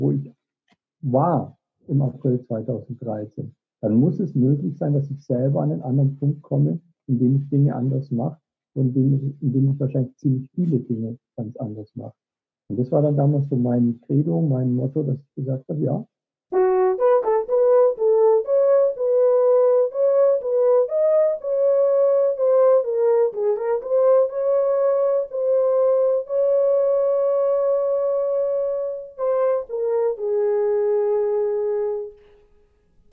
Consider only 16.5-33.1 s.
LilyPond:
\new Staff \with { instrumentName = "horn" } { \time 4/4 \tempo 4 = 123 fis'4 b'8 a'8 b'4 a'4 | cis''4 b'2 cis''4 | b'4 dis''4 cis''2 | c''4 ais'4 gis'8 ais'8 c''4 |
cis''2 c''2 | cis''1~ | cis''2 c''4 ais'4 | gis'1 | }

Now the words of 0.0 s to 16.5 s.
wo ich war im April 2013, dann muss es möglich sein, dass ich selber an einen anderen Punkt komme, in dem ich Dinge anders mache und in dem, ich wahrscheinlich ziemlich viele Dinge ganz anders mache. Und das war dann damals so mein Credo, mein Motto, dass ich gesagt habe, ja,